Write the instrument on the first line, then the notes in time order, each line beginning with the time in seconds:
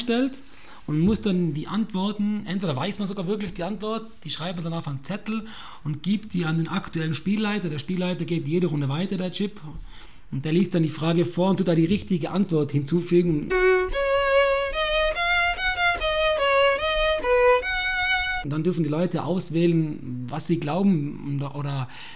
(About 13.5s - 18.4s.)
violin
13.50 F#4
13.92 C#5
14.72 D#5
15.15 F5
15.56 F#5
15.76 F5
16.00 D#5
16.38 C#5
16.78 D#5
17.22 B4
17.62 F#5